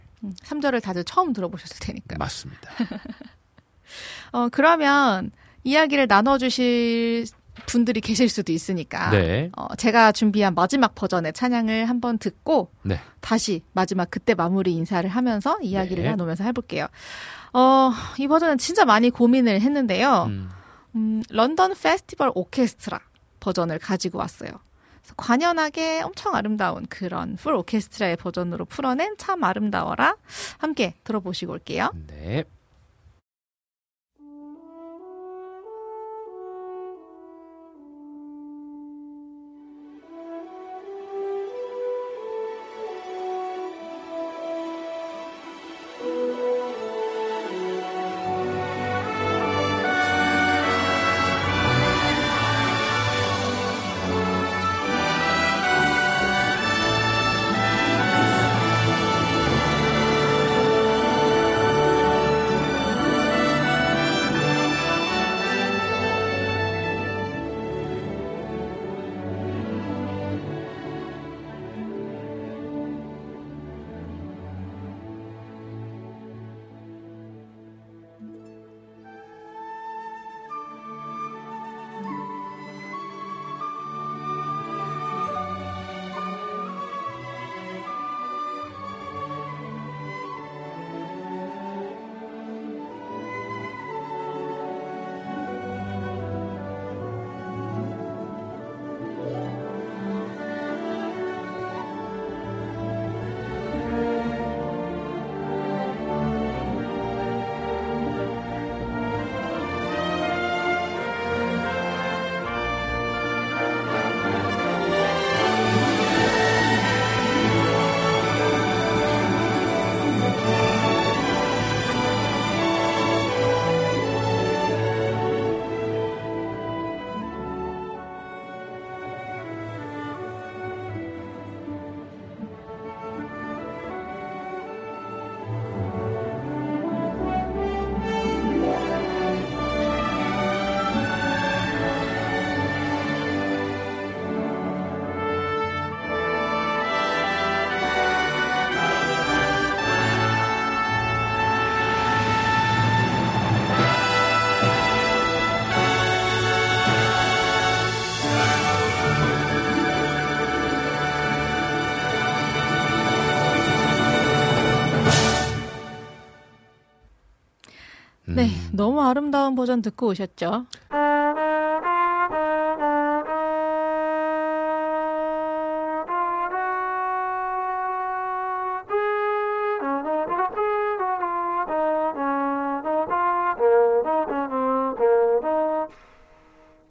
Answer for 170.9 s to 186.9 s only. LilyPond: \new Staff \with { instrumentName = "trombone" } { \time 4/4 \tempo 4 = 128 d'4 dis'4 f'4 dis'4 | d'4 dis'2.~ | dis'2. f'4 | fis'1~ |
fis'4 gis'2 cis'8 dis'8 | f'16 fis'16 gis'4 fis'8 f'4 dis'4 | cis'4. dis'8 f'4 ais4 | dis'8 cis'8 c'4 ais4 dis'4 | }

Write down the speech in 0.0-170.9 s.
음, 3절을 다들 처음 들어보셨을 테니까. 맞습니다. 어, 그러면 이야기를 나눠 주실 분들이 계실 수도 있으니까. 네. 어, 제가 준비한 마지막 버전의 찬양을 한번 듣고 네. 다시 마지막 그때 마무리 인사를 하면서 이야기를 네. 나누면서 해볼게요. 어, 이 버전은 진짜 많이 고민을 했는데요. 음, 음, 런던 페스티벌 오케스트라 버전을 가지고 왔어요. 관연하게 엄청 아름다운 그런 풀 오케스트라의 버전으로 풀어낸 참 아름다워라 함께 들어보시고 올게요. 네. 네, 아름다운 버전 듣고 오셨죠?